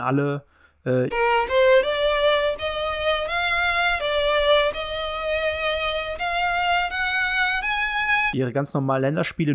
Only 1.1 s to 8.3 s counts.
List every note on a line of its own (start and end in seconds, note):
1.10 1.46 A#4
1.48 1.82 C5
1.82 2.55 D5
2.58 3.28 D#5
3.28 3.99 F5
3.99 4.72 D5
4.73 6.18 D#5
6.18 6.90 F5
6.90 7.62 F#5
7.62 8.33 G#5